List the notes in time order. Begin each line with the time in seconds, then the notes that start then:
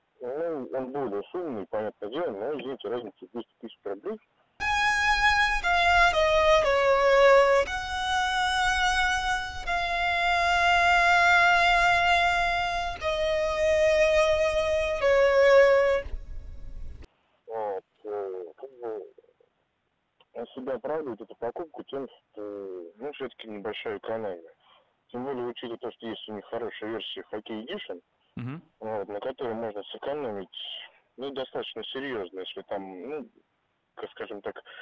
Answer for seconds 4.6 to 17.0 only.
4.60 G#5
5.63 F5
6.13 D#5
6.63 C#5
7.66 F#5
9.66 F5
13.01 D#5
15.01 C#5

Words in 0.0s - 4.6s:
ну, он более шумный, понятное дело, но, извините, разница 200 тысяч рублей.